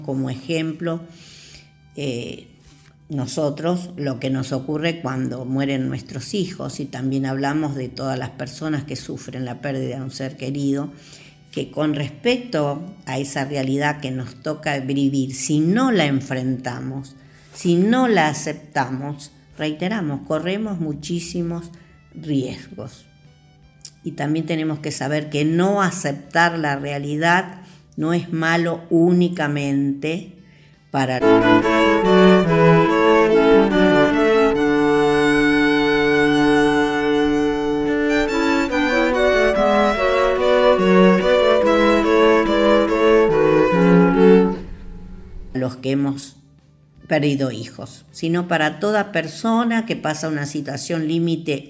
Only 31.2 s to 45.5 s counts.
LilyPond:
<<
  \new Staff \with { instrumentName = "violin" } { \time 4/4 \tempo 4 = 144 a'8 b'8 cis''4 d''4 b'4 | cis''4 a'4 d''4 e''4 | fis''1~ | fis''1~ |
fis''8 g''8 a''4 g''4 fis''4 | e''2 d''4 cis''4 | d''4 e''4 cis''4 d''4 | cis''4 b'2 a'4 | }
  \new Staff \with { instrumentName = "horn" } { \time 4/4 e'4 a'2 gis'4 | a'4 e'4 fis'4 a'4~ | a'1~ | a'1~ |
a'2 b'8 cis''8 d''4~ | d''4 cis''4 b'4 ais'4 | b'2 a'4 b'4 | a'2 gis'4 fis'4 | }
  \new Staff \with { instrumentName = "clarinet" } { \time 4/4 cis'8 d'8 e'4 fis'4 e'4~ | e'4 cis'4 d'4. cis'8 | d'1~ | d'1~ |
d'4 e'4 d'8 e'8 fis'4 | b4 fis'2.~ | fis'4 e'2.~ | e'4 fis'4 cis'2 | }
  \new Staff \with { instrumentName = "cello" } { \time 4/4 a,4 a8 gis8 fis4 e4 | a4. g8 fis8 d8 a4 | d1~ | d1 |
d'4 cis'4 b4. a8 | gis4 ais4 b4 fis4 | b8 a8 gis4 a4 gis4 | a4 dis4 f4 fis4 | }
>>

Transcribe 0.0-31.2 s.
como ejemplo, eh, nosotros lo que nos ocurre cuando mueren nuestros hijos y también hablamos de todas las personas que sufren la pérdida de un ser querido, que con respecto a esa realidad que nos toca vivir, si no la enfrentamos, si no la aceptamos, reiteramos, corremos muchísimos riesgos. Y también tenemos que saber que no aceptar la realidad no es malo únicamente para